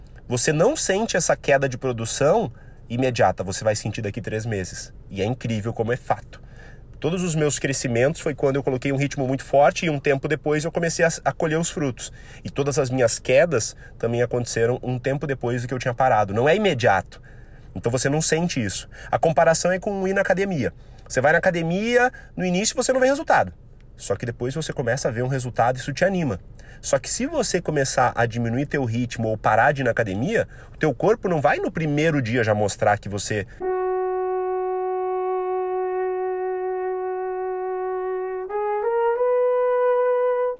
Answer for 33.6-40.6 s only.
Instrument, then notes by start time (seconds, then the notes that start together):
horn
33.60 F#4
38.49 G#4
38.83 A#4
39.16 B4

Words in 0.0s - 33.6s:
você não sente essa queda de produção imediata, você vai sentir daqui três meses. E é incrível como é fato. Todos os meus crescimentos foi quando eu coloquei um ritmo muito forte e um tempo depois eu comecei a, colher os frutos. E todas as minhas quedas também aconteceram um tempo depois do que eu tinha parado. Não é imediato. Então você não sente isso. A comparação é com ir na academia. Você vai na academia, no início você não vê resultado. Só que depois você começa a ver um resultado e isso te anima. Só que se você começar a diminuir teu ritmo ou parar de ir na academia, o teu corpo não vai no primeiro dia já mostrar que você,